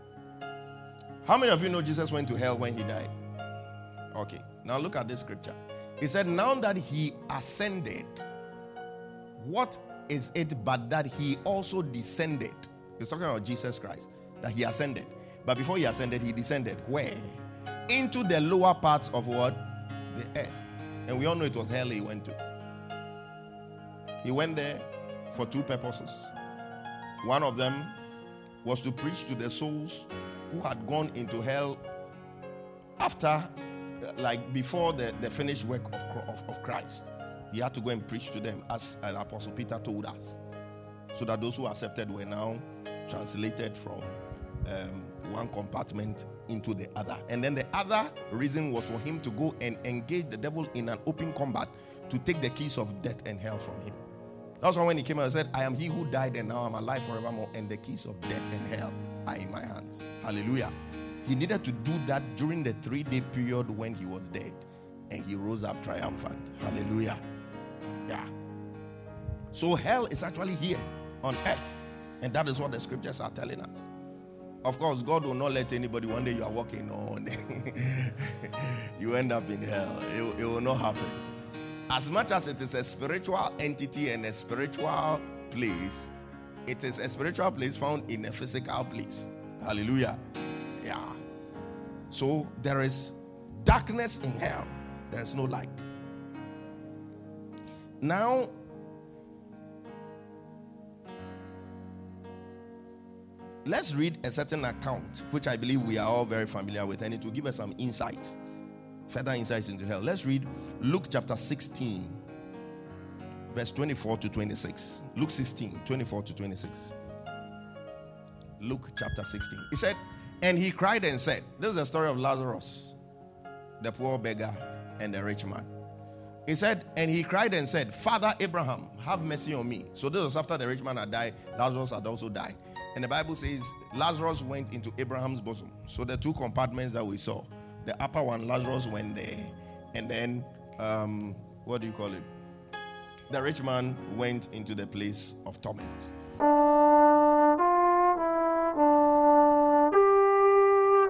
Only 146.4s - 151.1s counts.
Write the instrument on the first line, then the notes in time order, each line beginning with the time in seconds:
trombone
146.40 D4
147.57 F4
148.16 E4
148.75 D4
149.91 G4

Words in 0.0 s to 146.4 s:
How many of you know Jesus went to hell when he died? Okay, now look at this scripture. He said, Now that he ascended, what is it but that he also descended? He's talking about Jesus Christ, that he ascended. But before he ascended, he descended. Where? Into the lower parts of what? The earth. And we all know it was hell he went to. He went there for two purposes. One of them was to preach to the souls who had gone into hell after, like before the, the finished work of, of, of Christ. He had to go and preach to them, as Apostle Peter told us, so that those who accepted were now translated from um, one compartment into the other. And then the other reason was for him to go and engage the devil in an open combat to take the keys of death and hell from him. That's why when he came out and said, I am he who died and now I'm alive forevermore, and the keys of death and hell are in my hands. Hallelujah. He needed to do that during the three day period when he was dead, and he rose up triumphant. Hallelujah. Yeah. So hell is actually here on earth, and that is what the scriptures are telling us. Of course, God will not let anybody one day you are walking on, you end up in hell. It, it will not happen. As much as it is a spiritual entity and a spiritual place, it is a spiritual place found in a physical place. Hallelujah. Yeah. So there is darkness in hell, there is no light. Now, let's read a certain account, which I believe we are all very familiar with, and it will give us some insights, further insights into hell. Let's read Luke chapter 16, verse 24 to 26. Luke 16, 24 to 26. Luke chapter 16. He said, And he cried and said, This is the story of Lazarus, the poor beggar, and the rich man. He said, and he cried and said, Father Abraham, have mercy on me. So this was after the rich man had died, Lazarus had also died. And the Bible says Lazarus went into Abraham's bosom. So the two compartments that we saw, the upper one, Lazarus went there, and then um, what do you call it? The rich man went into the place of torment.